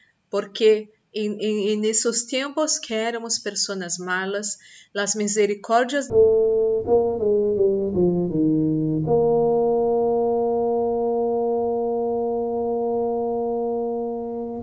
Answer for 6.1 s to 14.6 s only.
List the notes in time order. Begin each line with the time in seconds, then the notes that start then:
6.10 A3
6.86 A#3
7.19 G#3
7.56 G3
7.94 F3
8.30 D#3
9.06 A#3